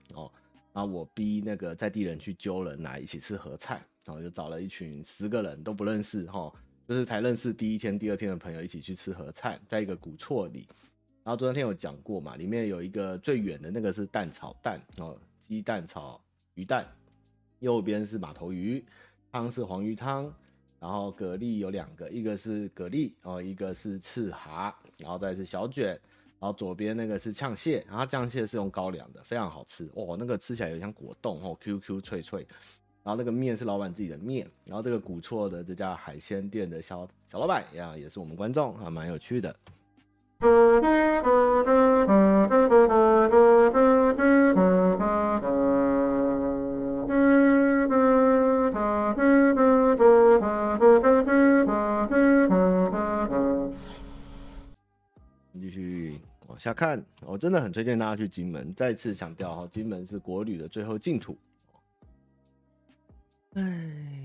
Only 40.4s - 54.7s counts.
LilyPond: \new Staff \with { instrumentName = "bassoon" } { \time 4/4 \tempo 4 = 144 ais4 dis'4 b4 c'4 | g4 c'8 ais8 a4 ais4 | c'4 cis'4 fis4 gis4 | cis1 |
cis'2 c'2 | gis4 cis'4 c'4 ais4 | gis4 ais8 c'8 cis'4 gis4 | cis'4 fis4 gis4 cis4 | }